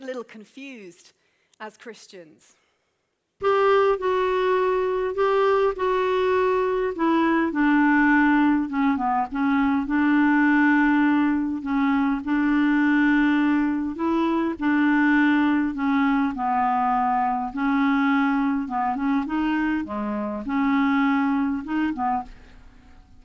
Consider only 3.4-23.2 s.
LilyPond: \new Staff \with { instrumentName = "clarinet" } { \time 4/4 \tempo 4 = 102 g'4 fis'2 g'4 | fis'2 e'4 d'4~ | d'4 cis'8 b8 cis'4 d'4~ | d'2 cis'4 d'4~ |
d'2 e'4 d'4~ | d'4 cis'4 b2 | cis'2 b8 cis'8 dis'4 | gis4 cis'2 dis'8 b8 | }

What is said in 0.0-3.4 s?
a little confused as Christians.